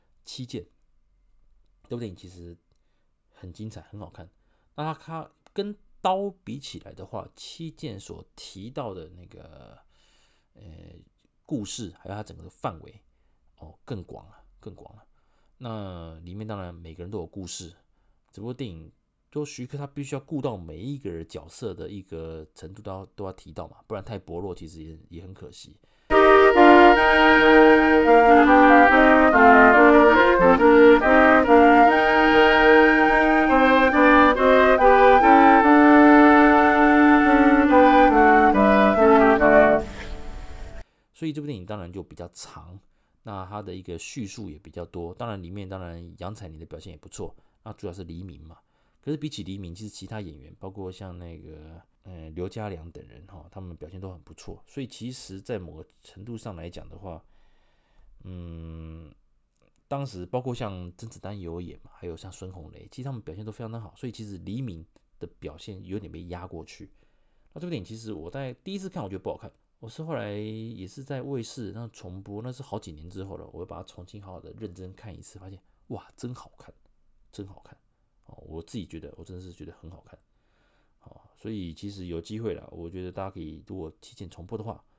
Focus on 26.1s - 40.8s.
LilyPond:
<<
  \new Staff \with { instrumentName = "flute" } { \time 4/4 \tempo 4 = 140 dis''4 f''4 g''2~ | g''8 f''4 g''8 f''8 dis''4 f''8 | dis''8 d''4 c''4 ais'4 dis''8~ | dis''8 f''4 g''2~ g''8~ |
g''2.~ g''16 dis''8.~ | dis''16 g''2 fis''4.~ fis''16~ | fis''2. g''4 | fis''4 e''2 d''4 | }
  \new Staff \with { instrumentName = "oboe" } { \time 4/4 ais'1~ | ais'4~ ais'16 gis'16 g'2 f'8~ | f'4 ais'4 a'8 ais'4 g'8~ | g'8 ais'2.~ ais'8~ |
ais'4~ ais'16 c''4 d''4 c''8.~ | c''16 b'4 a'2~ a'8.~ | a'2. b'4 | fis'4 b'4 a'8 g'8 fis'4 | }
  \new Staff \with { instrumentName = "clarinet" } { \time 4/4 g'4 f'4 dis'2~ | dis'4 d'4. dis'4 c'8~ | c'8 d'8. dis'16 f'8 c'8 d'4 dis'8~ | dis'8 d'4 dis'2~ dis'8~ |
dis'2~ dis'16 d'4 fis'8.~ | fis'16 g'4 e'4 d'4.~ d'16~ | d'1~ | d'2 cis'4 a4 | }
  \new Staff \with { instrumentName = "bassoon" } { \time 4/4 dis'4 d'4 dis'4 dis4~ | dis8 ais4 b4 c'4 a8~ | a8 ais4 f'8 f8 ais4 c'8~ | c'8 ais4 dis'4 dis4.~ |
dis16 dis'4 c'4 b4 c'8.~ | c'16 b4 cis'4 d'4.~ d'16~ | d'2 cis'4 b4 | a4 g4 a4 d4 | }
>>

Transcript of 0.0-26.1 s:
《七剑》这部电影其实很精彩，很好看。那它它跟刀比起来的话，《七剑》所提到的那个呃故事，还有它整个的范围哦更广了，更广了。那里面当然每个人都有故事，只不过电影都徐克他必须要顾到每一个人角色的一个程度都要都要提到嘛，不然太薄弱，其实也也很可惜。